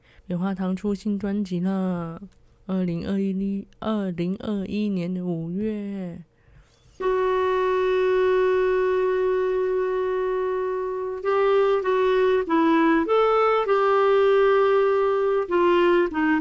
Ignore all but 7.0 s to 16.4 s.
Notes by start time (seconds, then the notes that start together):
7.00 F#4
11.23 G4
11.82 F#4
12.46 E4
13.06 A4
13.66 G4
15.48 F4
16.10 D#4